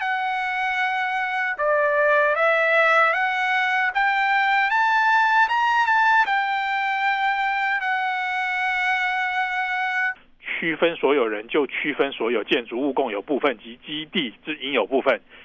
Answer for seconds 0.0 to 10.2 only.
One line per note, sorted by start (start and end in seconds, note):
0.00 1.56 F#5
1.58 2.35 D5
2.35 3.13 E5
3.13 3.91 F#5
3.94 4.70 G5
4.70 5.48 A5
5.48 5.86 A#5
5.86 6.25 A5
6.26 7.80 G5
7.80 10.14 F#5